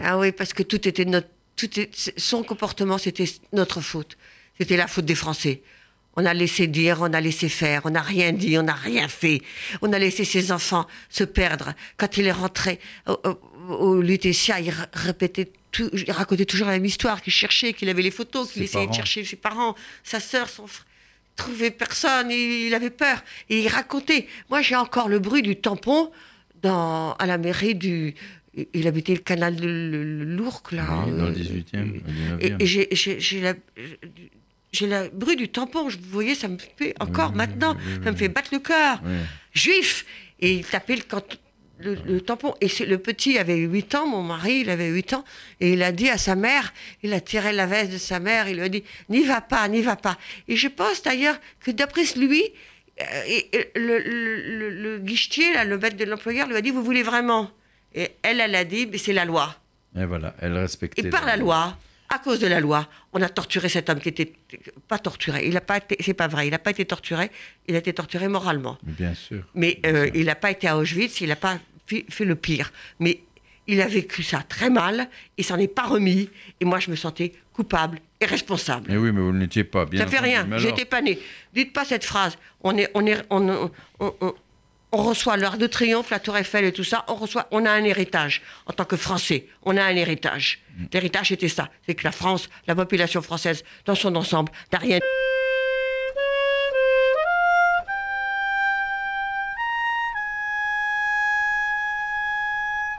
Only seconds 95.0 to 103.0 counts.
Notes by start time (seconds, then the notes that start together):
95.00 C5
96.15 C#5
96.72 C5
97.14 D#5
97.24 F5
97.86 G5
99.56 A#5
100.13 G#5